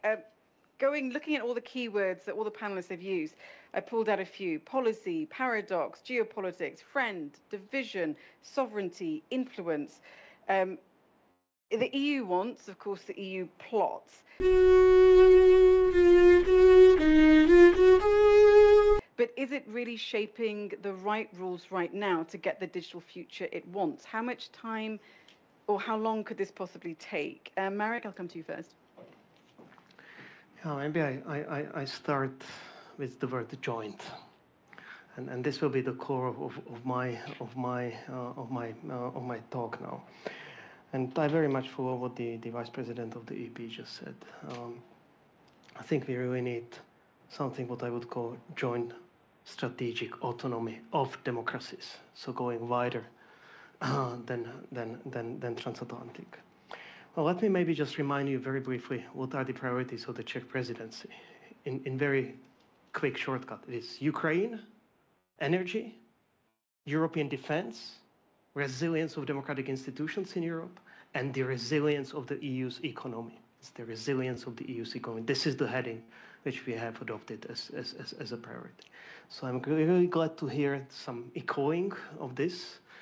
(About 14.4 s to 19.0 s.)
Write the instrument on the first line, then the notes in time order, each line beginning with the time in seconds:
viola
14.40 F#4
15.92 F4
16.45 F#4
16.98 D#4
17.47 F4
17.74 F#4
18.00 G#4